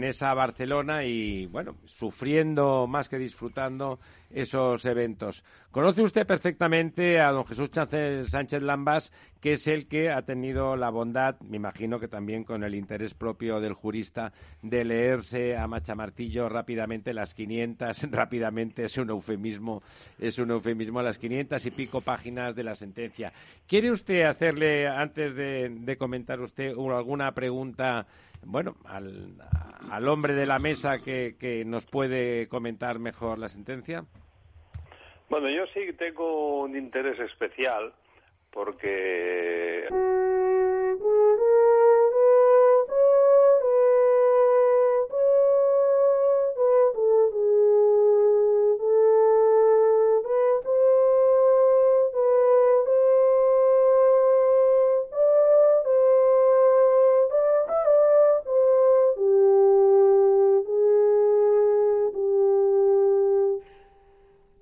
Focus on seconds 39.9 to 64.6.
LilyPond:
\new Staff \with { instrumentName = "horn" } { \time 4/4 \tempo 4 = 81 fis'4. gis'8 ais'4 b'4 | cis''4 b'2 cis''4~ | cis''4 b'8 a'8 gis'2 | a'2 b'8 c''4.~ |
c''8 b'4 c''2~ c''8~ | c''8 d''4 c''2 d''8 | e''16 d''8. c''4 g'2 | gis'2 g'2 | }